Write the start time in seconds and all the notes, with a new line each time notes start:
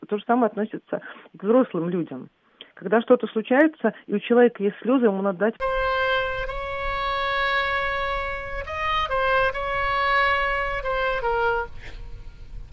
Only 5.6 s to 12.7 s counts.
5.60 C5
6.47 C#5
8.66 D#5
9.09 C5
9.53 C#5
10.83 C5
11.22 A#4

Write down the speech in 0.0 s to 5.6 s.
то же самое относится к взрослым людям. Когда что-то случается, и у человека есть слезы, ему надо дать